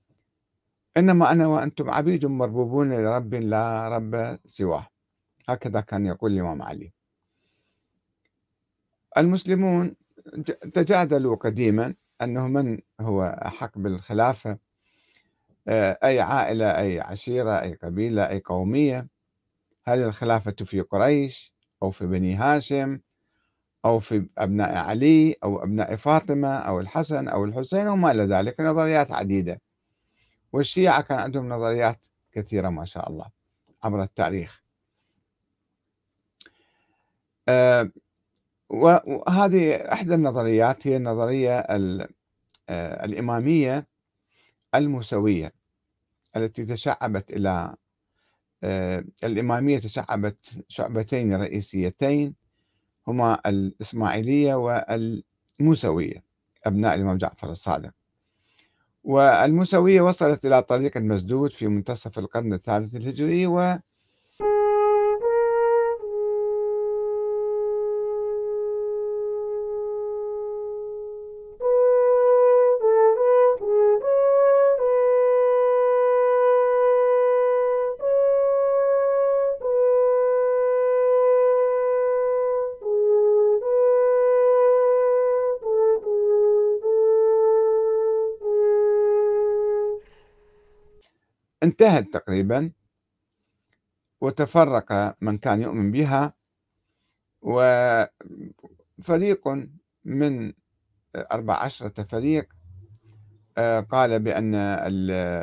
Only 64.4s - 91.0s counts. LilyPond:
\new Staff \with { instrumentName = "horn" } { \time 4/4 \tempo 4 = 75 gis'4 ais'4 gis'2~ | gis'1~ | gis'4 b'4. a'8 b'8 gis'8 | cis''4 b'2.~ |
b'4 cis''2 b'4~ | b'2. gis'4 | b'2~ b'8 a'8 gis'4 | a'2 gis'2 | }